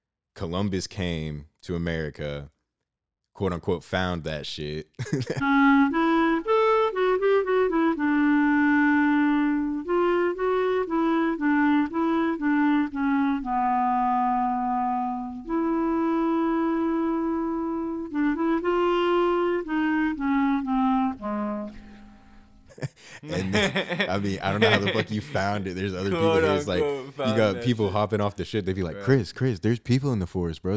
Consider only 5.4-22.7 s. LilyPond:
\new Staff \with { instrumentName = "clarinet" } { \time 4/4 \tempo 4 = 118 cis'4 e'4 a'4 fis'8 g'8 | fis'8 e'8 d'2.~ | d'8. f'4 fis'4 e'4 d'16~ | d'8. e'4 d'4 cis'4 b16~ |
b2.~ b8. e'16~ | e'1~ | e'4 d'8 e'8 f'2 | dis'4 cis'4 c'4 gis4 | }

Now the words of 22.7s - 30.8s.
and I mean, I don't know how the fuck you found it. There's other people Quote, there's like you got people shit. hopping off the shit. They'd be like. Chris, Chris, there's people in the forest, bro.